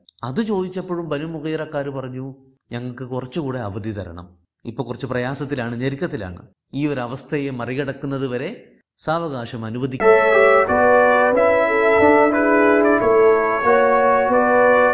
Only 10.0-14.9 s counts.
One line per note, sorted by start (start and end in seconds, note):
10.00 10.66 A3
10.00 10.33 A4
10.00 10.67 C#5
10.00 10.66 E5
10.33 10.66 G4
10.67 11.32 B3
10.67 11.33 F#4
10.67 11.67 B4
10.67 11.33 D5
11.32 11.98 C#4
11.32 12.00 E4
11.32 12.33 E5
11.67 12.33 A4
11.99 12.98 D4
11.99 12.30 D4
12.30 13.62 E4
12.30 12.99 G#4
12.30 12.82 B4
12.83 13.00 D5
13.00 13.62 A3
13.00 13.65 A4
13.00 14.32 C#5
13.62 14.28 A#3
13.62 14.94 F#4
13.62 14.30 C#5
14.28 14.94 B3
14.28 14.94 B4
14.28 14.94 D5